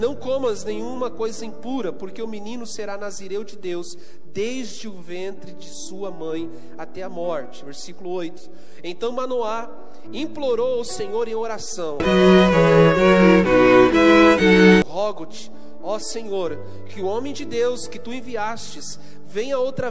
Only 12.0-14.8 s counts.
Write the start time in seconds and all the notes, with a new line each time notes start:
12.00 F#3 F#4 B4 D#5
12.51 E3 G#4 C#5
12.95 F#3 F#4 A#4
13.21 E4
13.43 B2 D#4 F#4 B4
13.90 G#3 E4 B4 E5
14.36 F#3 D#4 A4 F#5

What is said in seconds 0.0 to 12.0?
não comas nenhuma coisa impura, porque o menino será nazireu de Deus, desde o ventre de sua mãe até a morte. Versículo 8. Então Manoá implorou ao Senhor em oração: